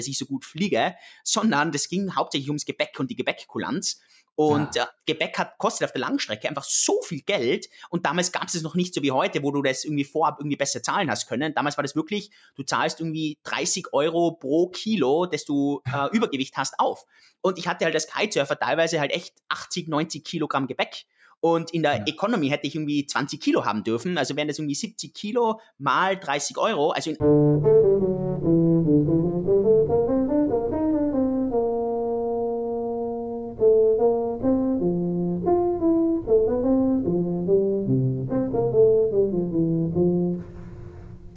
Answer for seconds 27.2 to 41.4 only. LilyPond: \new Staff \with { instrumentName = "tuba" } { \time 4/4 \tempo 4 = 146 d4 a8 g8 fis4 e4 | d8 e8 f8 g8 a8 ais8 c'8 d'8 | ais8 dis'8 d'8 c'4 ais4.~ | ais2.~ ais8 a8~ |
a8 ais4 c'4 f4. | f'4 e'4 a8 b8 c'4 | f4 g4 c4 c'8 ais8 | a4 g8 f8 e4 f4 | }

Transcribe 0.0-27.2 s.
dass ich so gut fliege, sondern das ging hauptsächlich ums Gepäck und die Gepäckkulanz. Und ja. äh, Gebäck hat, kostet auf der Langstrecke einfach so viel Geld. Und damals gab es es noch nicht so wie heute, wo du das irgendwie vorab irgendwie besser zahlen hast können. Damals war das wirklich, du zahlst irgendwie 30 Euro pro Kilo, dass du äh, Übergewicht hast, auf. Und ich hatte halt als Kitesurfer teilweise halt echt 80, 90 Kilogramm Gebäck. Und in der. Economy hätte ich irgendwie 20 Kilo haben dürfen. Also wären das irgendwie 70 Kilo mal 30 Euro. Also in